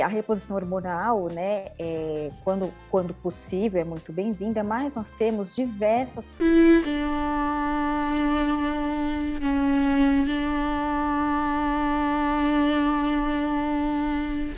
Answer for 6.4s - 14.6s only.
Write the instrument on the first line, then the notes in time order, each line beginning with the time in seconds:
viola
6.40 E4
6.84 D4
9.41 C#4
10.26 D4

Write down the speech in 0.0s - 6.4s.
a reposição hormonal, né, é, quando, quando possível, é muito bem-vinda, mas nós temos diversas